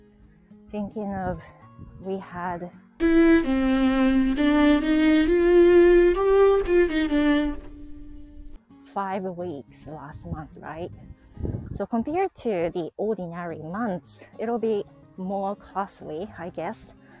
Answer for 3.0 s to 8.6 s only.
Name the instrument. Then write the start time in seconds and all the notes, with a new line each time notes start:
viola
3.00 E4
3.44 C4
4.37 D4
4.82 D#4
5.27 F4
6.15 G4
6.66 F4
6.89 D#4
7.08 D4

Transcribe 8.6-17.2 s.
five weeks last month, right? So compared to the ordinary months, it'll be more costly, I guess.